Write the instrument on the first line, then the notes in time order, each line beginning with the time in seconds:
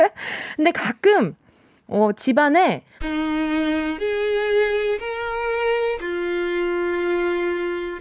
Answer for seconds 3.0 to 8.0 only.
violin
3.01 D#4
3.98 G#4
4.99 A#4
6.00 F4